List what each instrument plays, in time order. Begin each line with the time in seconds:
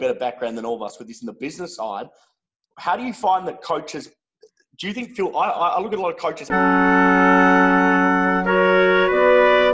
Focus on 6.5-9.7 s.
6.50 bassoon F#3, clarinet C#4 F#5, trumpet A4
8.45 clarinet F#4 C#5, trumpet A#4
9.07 bassoon B3, trumpet B4, clarinet D5